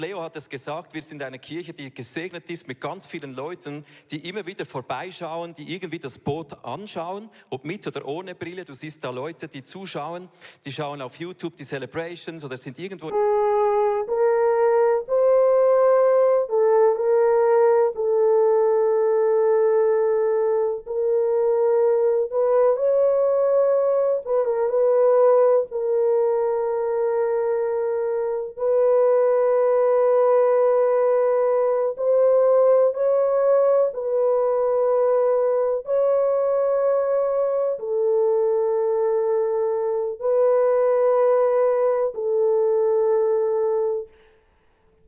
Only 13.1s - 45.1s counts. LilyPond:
\new Staff \with { instrumentName = "horn" } { \time 4/4 \tempo 4 = 62 gis'4 ais'4 c''4. a'8 | ais'4 a'2. | ais'4. b'8 cis''4. b'16 ais'16 | b'4 ais'2. |
b'2.~ b'8 c''8~ | c''8 cis''4 b'2 cis''8~ | cis''4. a'2~ a'8 | b'2 a'2 | }